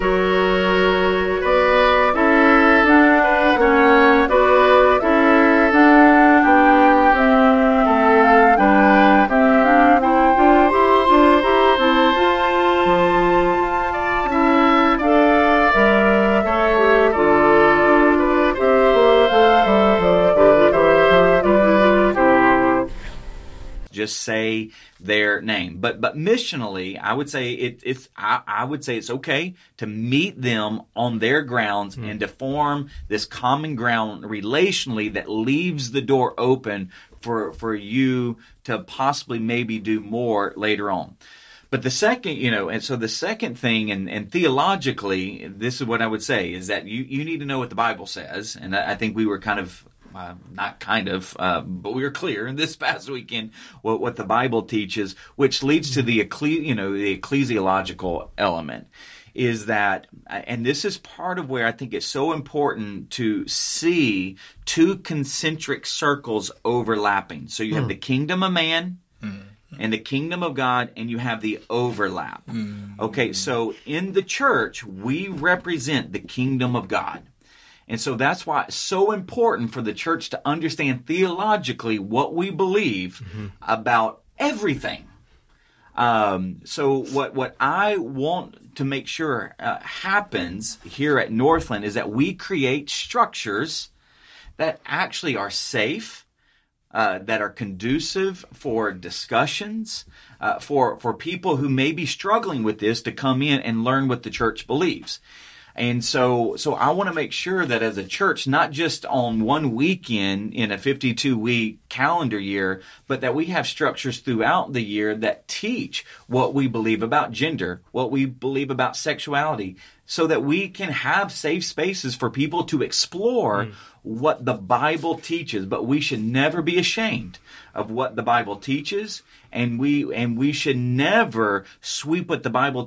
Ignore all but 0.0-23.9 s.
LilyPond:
<<
  \new Staff \with { instrumentName = "flute" } { \time 4/4 \tempo 4 = 84 cis''2 d''4 e''4 | fis''2 d''4 e''4 | fis''4 g''4 e''4. f''8 | g''4 e''8 f''8 g''4 c'''4 |
ais''8 a''2.~ a''8~ | a''4 f''4 e''2 | d''2 e''4 f''8 e''8 | d''4 e''4 d''4 c''4 | }
  \new Staff \with { instrumentName = "oboe" } { \time 4/4 ais'2 b'4 a'4~ | a'8 b'8 cis''4 b'4 a'4~ | a'4 g'2 a'4 | b'4 g'4 c''2~ |
c''2.~ c''8 d''8 | e''4 d''2 cis''4 | a'4. b'8 c''2~ | c''8 b'8 c''4 b'4 g'4 | }
  \new Staff \with { instrumentName = "clarinet" } { \time 4/4 fis'2. e'4 | d'4 cis'4 fis'4 e'4 | d'2 c'2 | d'4 c'8 d'8 e'8 f'8 g'8 f'8 |
g'8 e'8 f'2. | e'4 a'4 ais'4 a'8 g'8 | f'2 g'4 a'4~ | a'8 g'16 f'16 g'4 f'16 e'16 f'8 e'4 | }
  \new Staff \with { instrumentName = "bassoon" } { \time 4/4 fis2 b4 cis'4 | d'4 ais4 b4 cis'4 | d'4 b4 c'4 a4 | g4 c'4. d'8 e'8 d'8 |
e'8 c'8 f'4 f4 f'4 | cis'4 d'4 g4 a4 | d4 d'4 c'8 ais8 a8 g8 | f8 d8 e8 f8 g4 c4 | }
>>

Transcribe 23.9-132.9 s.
Just say their name. But but missionally, I would say it, it's I, I, would say it's okay to meet them on their grounds mm. and to form this common ground relationally that leaves the door open for for you to possibly maybe do more later on. But the second, you know, and so the second thing, and, and theologically, this is what I would say is that you, you need to know what the Bible says. And I, I think we were kind of uh, not kind of, uh, but we were clear in this past weekend what, what the Bible teaches, which leads to the ecclesi- you know the ecclesiological element is that, and this is part of where I think it's so important to see two concentric circles overlapping. So you have mm. the kingdom of man. Mm and the kingdom of God, and you have the overlap. Mm. Okay, so in the church, we represent the kingdom of God. And so that's why it's so important for the church to understand theologically what we believe mm-hmm. about everything. Um, so what what I want to make sure uh, happens here at Northland is that we create structures that actually are safe, uh, that are conducive for discussions, uh, for for people who may be struggling with this to come in and learn what the church believes. And so, so I want to make sure that as a church, not just on one weekend in a 52 week calendar year, but that we have structures throughout the year that teach what we believe about gender, what we believe about sexuality, so that we can have safe spaces for people to explore mm. what the Bible teaches. But we should never be ashamed of what the Bible teaches and we and we should never sweep what the Bible